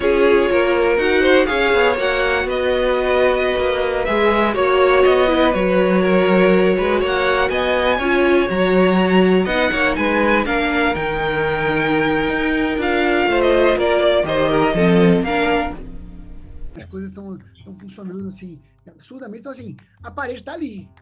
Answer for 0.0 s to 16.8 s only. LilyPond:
<<
  \new Staff \with { instrumentName = "violin" } { \time 4/4 \tempo 4 = 122 cis''2 fis''4 f''4 | fis''4 dis''2.~ | dis''16 e''4 cis''4 dis''4 cis''8.~ | cis''2~ cis''16 fis''4 gis''8.~ |
gis''4~ gis''16 ais''2 fis''8.~ | fis''16 gis''4 f''4 g''4.~ g''16~ | g''2 f''4~ f''16 dis''8. | d''4 dis''2 f''4 | }
  \new Staff \with { instrumentName = "violin" } { \time 4/4 gis'4 ais'4. c''8 cis''4~ | cis''4 b'2.~ | b'4~ b'16 cis''4. b'4~ b'16~ | b'16 ais'4. b'8 cis''4 dis''8.~ |
dis''16 cis''2. dis''8 cis''16~ | cis''16 b'4 ais'2~ ais'8.~ | ais'2. c''4 | ais'8 d''8 c''8 ais'8 a'4 ais'4 | }
  \new Staff \with { instrumentName = "viola" } { \time 4/4 f'2 fis'4 gis'4 | fis'1~ | fis'16 gis'4 fis'4. e'8 fis'8.~ | fis'1~ |
fis'16 f'4 fis'2 dis'8.~ | dis'4~ dis'16 d'4 dis'4.~ dis'16~ | dis'2 f'2~ | f'4 g'4 c'4 d'4 | }
  \new Staff \with { instrumentName = "cello" } { \time 4/4 cis'4 ais4 dis'4 cis'8 b8 | ais4 b2~ b16 ais8.~ | ais16 gis4 ais4 b4 fis8.~ | fis4.~ fis16 gis8 ais4 b8.~ |
b16 cis'4 fis2 b8 ais16~ | ais16 gis4 ais4 dis4.~ dis16~ | dis4 dis'4 d'4 a4 | ais4 dis4 f4 ais4 | }
>>